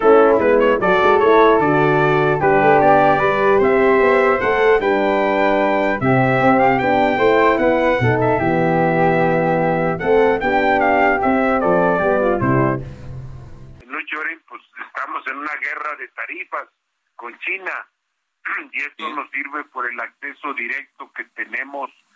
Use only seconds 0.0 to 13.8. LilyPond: <<
  \new Staff \with { instrumentName = "trumpet" } { \time 4/4 \tempo 4 = 150 a'4 b'8 cis''8 d''4 cis''4 | d''2 b'4 d''4~ | d''4 e''2 fis''4 | g''2. e''4~ |
e''8 f''8 g''2 fis''4~ | fis''8 e''2.~ e''8~ | e''4 fis''4 g''4 f''4 | e''4 d''2 c''4 | }
  \new Staff \with { instrumentName = "flute" } { \time 4/4 e'2 a'2~ | a'2 g'2 | b'4 c''2. | b'2. g'4~ |
g'2 c''4 b'4 | a'4 g'2.~ | g'4 a'4 g'2~ | g'4 a'4 g'8 f'8 e'4 | }
  \new Staff \with { instrumentName = "horn" } { \time 4/4 cis'4 b4 fis'4 e'4 | fis'2 d'2 | g'2. a'4 | d'2. c'4~ |
c'4 d'4 e'2 | dis'4 b2.~ | b4 c'4 d'2 | c'2 b4 g4 | }
  \new Staff \with { instrumentName = "tuba" } { \time 4/4 a4 gis4 fis8 gis8 a4 | d2 g8 a8 b4 | g4 c'4 b4 a4 | g2. c4 |
c'4 b4 a4 b4 | b,4 e2.~ | e4 a4 b2 | c'4 f4 g4 c4 | }
>>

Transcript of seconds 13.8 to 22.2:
pues estamos en una guerra de tarifas con China y esto nos sirve por el acceso directo que tenemos